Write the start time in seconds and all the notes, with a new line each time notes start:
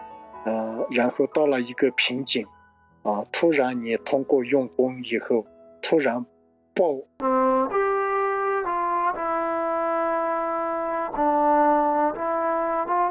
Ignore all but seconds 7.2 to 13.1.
7.20 C4
7.71 G4
8.65 F4
9.15 E4
11.16 D4
12.14 E4
12.87 F4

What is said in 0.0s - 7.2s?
啊，然后到了一个瓶颈啊，突然你通过用功以后，突然。爆